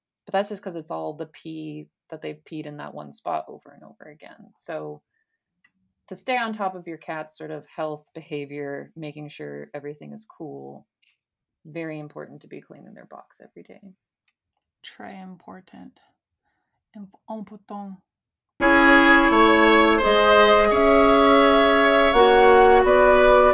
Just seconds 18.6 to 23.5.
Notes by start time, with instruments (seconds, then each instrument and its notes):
18.60 bassoon C#4, clarinet E4, oboe G#4, flute C#5
19.30 bassoon A3, oboe C#5
19.97 clarinet G#4, oboe C5, flute D#5
20.05 bassoon G#3
20.70 bassoon C#4, oboe C#5, flute E5
22.12 bassoon A#3, clarinet F#4, flute F#5
22.83 bassoon B3, oboe B4, flute D5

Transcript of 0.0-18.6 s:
but that's just because it's all the pee that they've peed in that one spot over and over again. So to stay on top of your cat's sort of health behavior, making sure everything is cool, very important to be cleaning their box every day. Très important. Important.